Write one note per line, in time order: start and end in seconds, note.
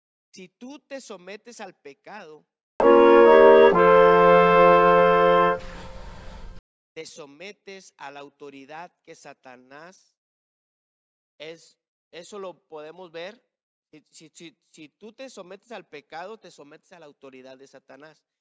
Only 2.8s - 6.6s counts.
2.80 3.71 A#3
2.80 3.24 C#4
2.80 3.28 F4
2.80 3.72 C#5
3.24 3.70 D#4
3.24 3.74 G4
3.71 5.55 F3
3.71 5.58 F4
3.71 5.59 A4
3.71 5.59 C5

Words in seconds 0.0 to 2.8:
Si tú te sometes al pecado,